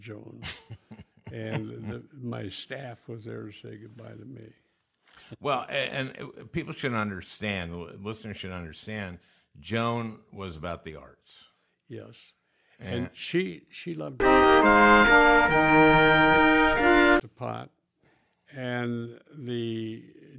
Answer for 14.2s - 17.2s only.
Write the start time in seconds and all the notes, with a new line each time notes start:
14.20 C4 D#4 G4 D#5
14.43 A#3
14.62 G#3 C5 F5
15.05 A#3 D4 A#4
15.48 D#3 D#4 G5
16.35 D#4
16.76 D4 F4 F5